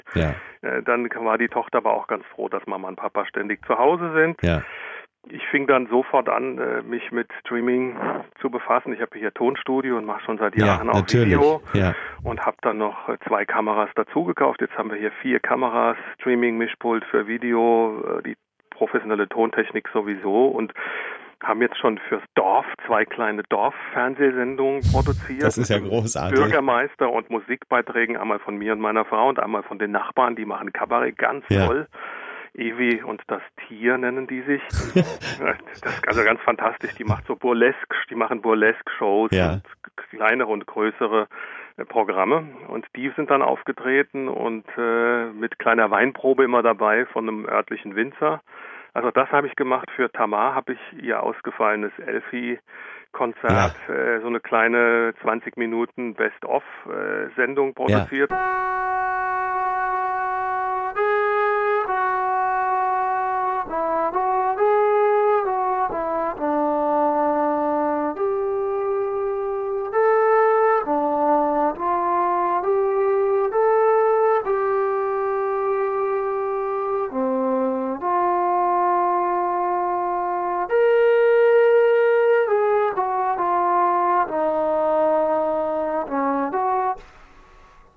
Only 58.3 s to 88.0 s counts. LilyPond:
\new Staff \with { instrumentName = "trombone" } { \time 4/4 \tempo 4 = 67 fis'2. gis'4 | fis'2 e'8 fis'8 gis'4 | fis'8 e'8 d'2 g'4~ | g'4 a'4 d'4 f'4 |
g'4 a'4 g'2~ | g'4 c'4 f'2~ | f'4 ais'2 gis'8 fis'8 | f'4 dis'2 cis'8 fis'8 | }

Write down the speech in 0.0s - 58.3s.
Ja. Äh, dann war die Tochter aber auch ganz froh, dass Mama und Papa ständig zu Hause sind. Ja ich fing dann sofort an, äh, mich mit Streaming zu befassen. Ich habe hier Tonstudio und mache schon seit Jahren ja, auch natürlich. Video ja. und habe dann noch zwei Kameras dazu gekauft. Jetzt haben wir hier vier Kameras, Streaming, Mischpult für Video, äh, die professionelle Tontechnik sowieso und haben jetzt schon fürs Dorf zwei kleine Dorffernsehsendungen produziert. Das ist ja großartig. Bürgermeister und Musikbeiträgen, einmal von mir und meiner Frau und einmal von den Nachbarn, die machen Kabarett ganz ja. toll. Ewi und das Tier nennen die sich. das ist also ganz fantastisch. Die macht so Burlesque, die machen Burlesque-Shows ja. kleinere und größere Programme. Und die sind dann aufgetreten und äh, mit kleiner Weinprobe immer dabei von einem örtlichen Winzer. Also das habe ich gemacht. Für Tamar habe ich ihr ausgefallenes Elfie-Konzert, ja. äh, so eine kleine 20 Minuten Best-of-Sendung äh, produziert.